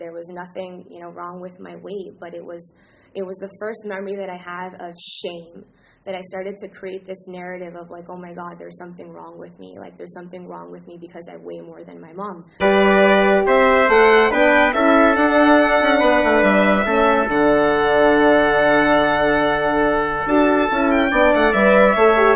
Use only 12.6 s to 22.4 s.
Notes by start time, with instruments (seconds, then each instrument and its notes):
12.60 bassoon G3, horn G4, trumpet B4, violin D5
13.46 bassoon C4, trumpet C5, violin E5
13.88 bassoon A3, horn A4, violin F#5
14.30 bassoon B3, horn D4, trumpet B4, violin G5
14.73 bassoon C#4, horn E4, trumpet A4, violin E5
15.13 horn D4, bassoon D4, violin F#5
15.81 bassoon C#4
15.99 bassoon B3, trumpet B4
16.23 bassoon A3
16.42 bassoon G3, violin E5
16.85 bassoon A3, horn C#4, trumpet A4
17.27 bassoon D3, horn D4, violin F#5
20.26 bassoon D4, horn F#4, violin A5
20.70 bassoon C#4, horn E4
20.90 violin G5
21.10 bassoon B3, horn D4, trumpet D5
21.34 bassoon A3, violin F#5
21.52 bassoon G3, horn B4, violin E5
21.95 bassoon A3, horn A4, trumpet C#5
22.16 horn G4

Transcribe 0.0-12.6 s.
There was nothing you know wrong with my weight but it was it was the first memory that i have of shame that i started to create this narrative of like oh my god there's something wrong with me. Like there's something wrong with me because i weigh more than my mom.